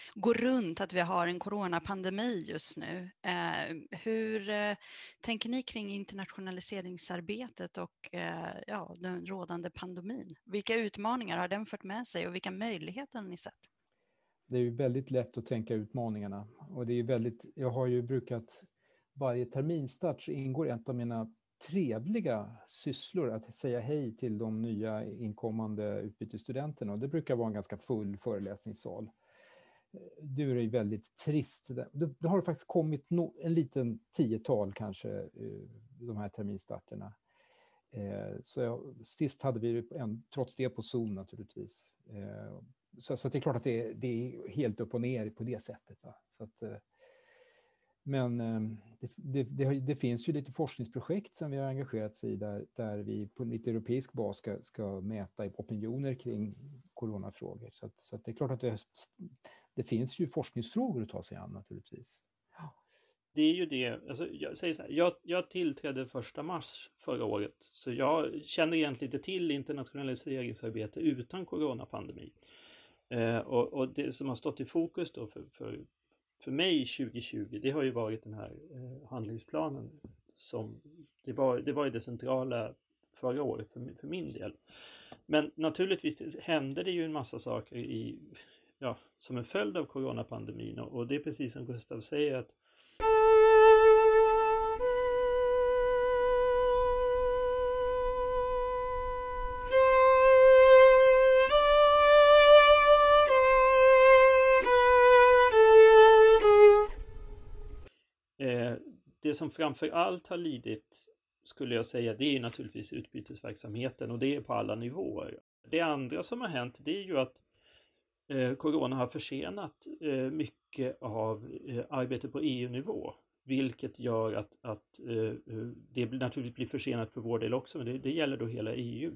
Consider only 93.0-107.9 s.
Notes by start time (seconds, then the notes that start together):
93.00 A4
94.78 B4
99.70 C5
101.49 D5
103.28 C5
104.65 B4
105.50 A4
106.41 G#4